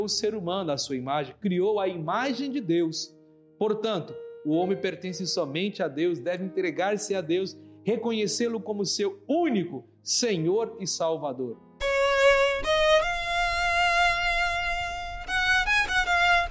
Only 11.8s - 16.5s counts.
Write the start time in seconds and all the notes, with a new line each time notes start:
11.81 C#5
12.63 D#5
13.02 F5
15.27 F#5
15.66 G#5
15.88 F#5
16.05 F5